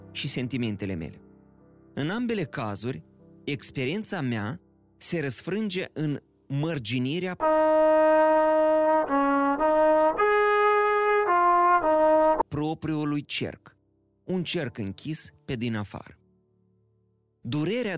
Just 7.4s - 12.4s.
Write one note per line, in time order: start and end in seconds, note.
7.40 9.07 D#4
9.07 9.58 C#4
9.58 10.14 D#4
10.18 11.27 G#4
11.27 11.82 F4
11.82 12.37 D#4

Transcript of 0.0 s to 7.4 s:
și sentimentele mele. În ambele cazuri, experiența mea se răsfrânge în mărginirea